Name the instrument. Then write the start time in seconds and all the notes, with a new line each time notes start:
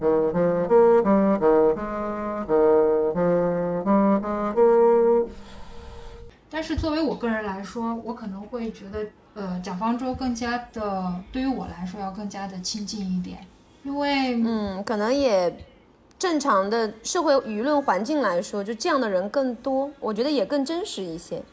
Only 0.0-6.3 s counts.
bassoon
0.00 D#3
0.32 F3
0.67 A#3
1.03 G3
1.39 D#3
1.75 G#3
2.47 D#3
3.13 F3
3.84 G3
4.21 G#3
4.54 A#3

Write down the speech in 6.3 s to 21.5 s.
但是作为我个人来说，我可能会觉得，呃，蒋方舟更加的，对于我来说要更加的亲近一点，因为，嗯，可能也。正常的社会舆论环境来说，就这样的人更多，我觉得也更真实一些。